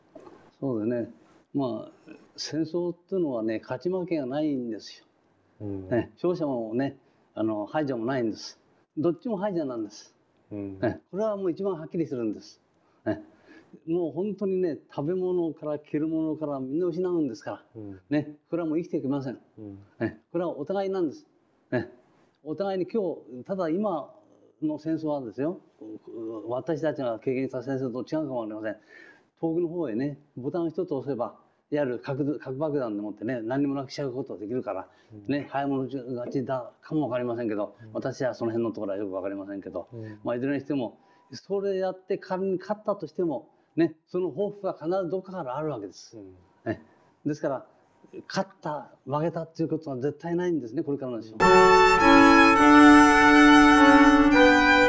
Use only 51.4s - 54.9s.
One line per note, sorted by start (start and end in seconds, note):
51.40 51.99 F#3
51.40 51.98 F#4
51.40 54.32 A4
51.40 51.98 A5
51.99 52.58 C#4
51.99 52.55 E4
51.99 52.55 G#5
52.55 54.88 D4
52.55 53.75 D4
52.55 54.30 F#5
53.75 54.33 C#4
54.30 54.89 B3
54.30 54.89 B4
54.30 54.89 G5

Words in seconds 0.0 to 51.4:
そうですねまあ戦争っていうのはね勝ち負けがないんですよ。うん、ね、勝者もねあの敗者もないんです。どっちも敗者なんです。うん、ね、これはもう一番はっきりするんです。ね、もう本当にね食べ物から着るものからみんな失うんですから、うん、ね、これはもう生きていけません、うん、ね、これはお互いなんです、ね、お互いに今日ただ今の戦争はですよ私たちが経験した戦争と違うかもしれません。遠くの方へねボタン一つ押せばいわゆる核核爆弾でもってね何にもなくしちゃうことができるから、うん、ね早物勝ちだかも分かりませんけど、うん、私はその辺のところはよく分かりませんけど、まあ、いずれにしてもそれやって仮に勝ったとしてもね、その抱負は必ずどっかからあるわけです。うん、ね、ですから勝った負けたっていうことは絶対ないんですねこれからのでしょう。